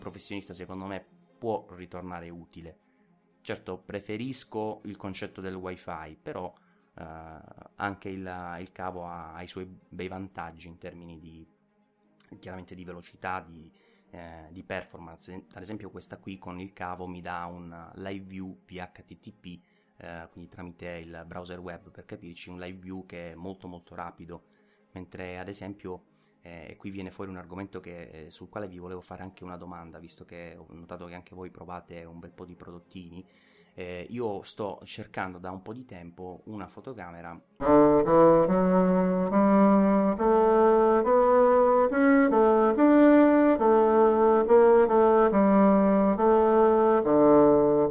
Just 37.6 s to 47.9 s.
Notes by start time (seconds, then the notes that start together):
37.60 D3
38.04 E3
38.47 F#3
39.30 G3
40.18 A3
41.03 B3
41.90 C#4
42.30 A3
42.76 D4
43.58 A3
44.47 A#3
44.87 A3
45.31 G3
46.16 A3
47.03 D3